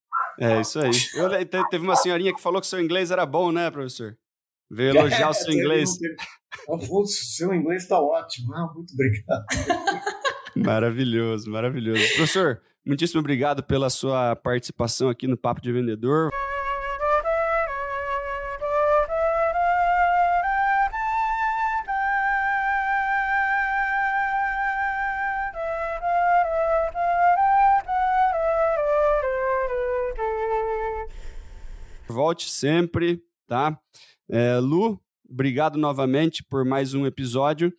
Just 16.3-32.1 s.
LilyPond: \new Staff \with { instrumentName = "flute" } { \time 4/4 \tempo 4 = 130 cis''4. d''8 e''4 cis''4~ | cis''4 d''4 e''4 f''4~ | f''4 g''4 a''2 | g''1~ |
g''1 | e''4 f''4 e''4 f''4 | g''4 fis''4 e''4 d''4 | c''4 b'4 a'2 | }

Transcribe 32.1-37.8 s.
Volte sempre, tá? É, Lu, obrigado novamente por mais um episódio.